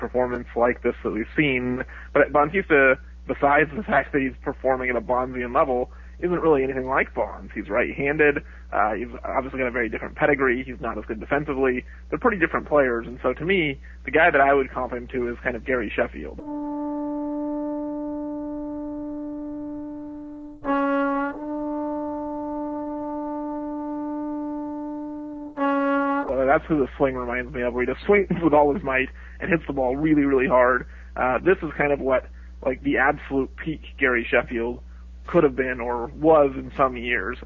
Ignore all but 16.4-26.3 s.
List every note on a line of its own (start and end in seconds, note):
16.40 20.64 D4
20.64 21.34 C#4
21.34 25.56 D4
25.56 26.27 C#4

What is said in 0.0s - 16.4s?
performance like this that we've seen. But Bautista, besides the fact that he's performing at a Bonzian level, isn't really anything like Bonds. He's right-handed. Uh, he's obviously got a very different pedigree. He's not as good defensively. They're pretty different players, and so to me, the guy that I would comp him to is kind of Gary Sheffield.